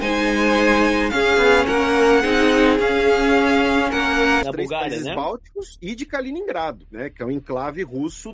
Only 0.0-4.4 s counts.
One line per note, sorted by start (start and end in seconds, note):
0.00 1.11 G#3
0.00 1.11 D#4
0.00 1.11 C5
0.00 1.09 G#5
1.09 2.22 C#4
1.09 1.36 C#4
1.09 1.67 G#4
1.09 1.65 F5
1.36 1.64 B3
1.66 2.24 A#3
1.66 2.21 A#4
1.66 2.77 F#5
2.21 2.79 C4
2.21 2.78 D#4
2.21 3.88 G#4
2.79 3.90 C#4
2.79 4.43 C#4
2.79 3.91 F5
3.90 4.43 A#3
3.90 4.43 A#4
3.90 4.43 F#5